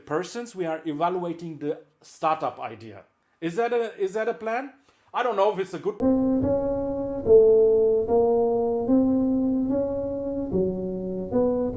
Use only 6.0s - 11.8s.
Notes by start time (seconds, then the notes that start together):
6.00 C4
6.41 C#4
7.25 A3
8.08 A#3
8.87 C4
9.69 C#4
10.52 F#3
11.31 B3